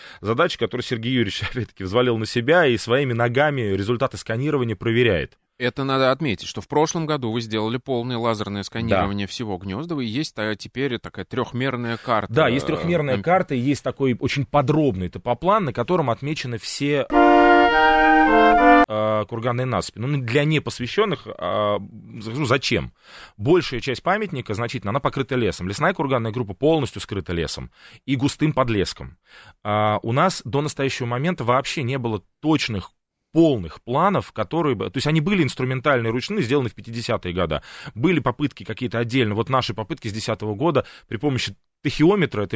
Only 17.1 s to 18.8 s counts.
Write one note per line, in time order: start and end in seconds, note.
17.10 17.68 D4
17.10 17.69 F4
17.10 18.25 A#4
17.10 17.71 F5
17.69 18.26 D#4
17.69 18.57 D#4
17.69 18.30 G5
18.25 18.56 A3
18.25 18.54 C5
18.25 18.84 F5
18.56 18.84 B3
18.56 18.84 D4
18.56 18.84 D5